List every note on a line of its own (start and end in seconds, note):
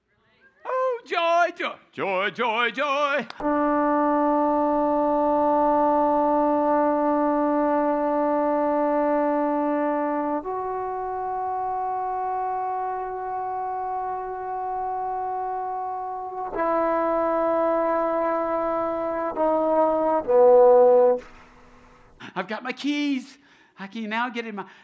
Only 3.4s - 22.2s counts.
3.40 10.43 D4
10.43 16.52 F#4
16.53 19.35 E4
19.35 20.24 D#4
20.24 21.18 B3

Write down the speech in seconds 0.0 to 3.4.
Oh, joy, joy, joy, joy, joy.